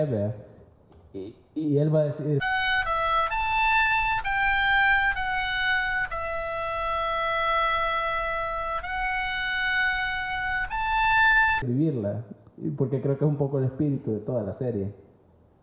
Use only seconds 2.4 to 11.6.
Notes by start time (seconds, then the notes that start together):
2.40 F#5
2.85 E5
3.29 A5
4.23 G5
5.15 F#5
6.10 E5
8.82 F#5
10.70 A5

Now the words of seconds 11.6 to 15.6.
vivirla, porque creo que es un poco el espíritu de toda la serie.